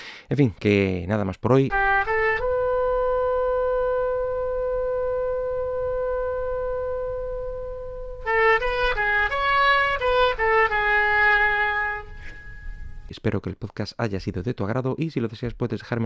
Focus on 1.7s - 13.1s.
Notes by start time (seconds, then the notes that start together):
1.70 G4
2.06 A4
2.40 B4
8.25 A4
8.60 B4
8.95 G#4
9.30 C#5
10.00 B4
10.38 A4
10.69 G#4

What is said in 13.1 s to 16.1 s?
Espero que el podcast haya sido de tu agrado y si lo deseas puedes dejarme